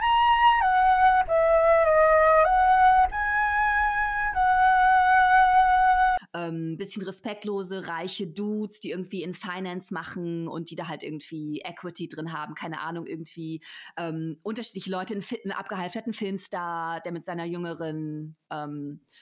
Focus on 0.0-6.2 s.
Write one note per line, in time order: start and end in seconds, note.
0.00 0.60 A#5
0.60 1.22 F#5
1.27 1.84 E5
1.84 2.44 D#5
2.44 3.06 F#5
3.11 4.33 G#5
4.33 6.17 F#5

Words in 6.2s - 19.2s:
ähm, bisschen respektlose, reiche Dudes, die irgendwie in Finance machen und die da halt irgendwie Equity drin haben, keine Ahnung, irgendwie ähm, unterschiedliche Leute, einen, einen abgehalfterten Filmstar, der mit seiner jüngeren ähm,